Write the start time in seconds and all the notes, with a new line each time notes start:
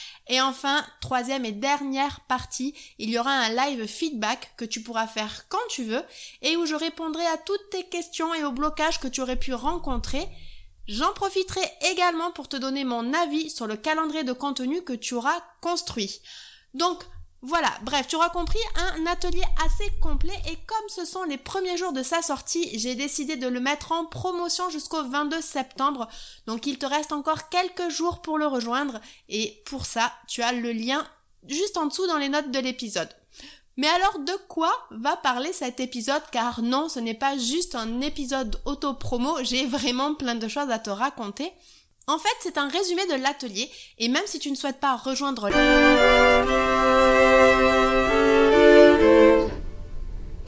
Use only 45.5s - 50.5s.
45.50 B3 D4 D5 G5
45.96 G4 F5
46.43 C4 C5 E5
48.07 C#4 A4
48.50 D4 F4 D5
48.98 A3 E4 C5